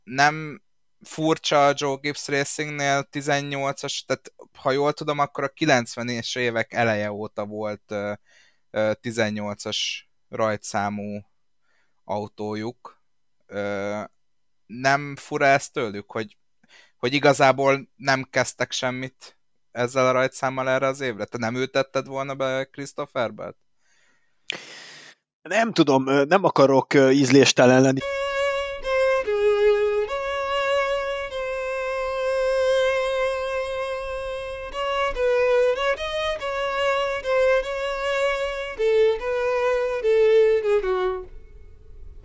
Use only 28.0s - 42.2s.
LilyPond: \new Staff \with { instrumentName = "violin" } { \time 4/4 \tempo 4 = 145 cis''2 c''4 gis'4~ | gis'4 cis''2. | c''1~ | c''1~ |
c''16 cis''4 b'4. cis''8 dis''8.~ | dis''16 cis''2 c''4 cis''8.~ | cis''2 a'4 b'4~ | b'4 a'4. gis'8 fis'4 | }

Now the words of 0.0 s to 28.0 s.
nem furcsa a Joe Gibbs Racingnél 18-as, tehát ha jól tudom, akkor a 90-es évek eleje óta volt 18-as rajtszámú autójuk. Nem fura ezt tőlük, hogy hogy igazából nem kezdtek semmit ezzel a rajtszámmal erre az évre? Te nem ültetted volna be Christopherbet? Nem tudom, nem akarok ízléstelen lenni,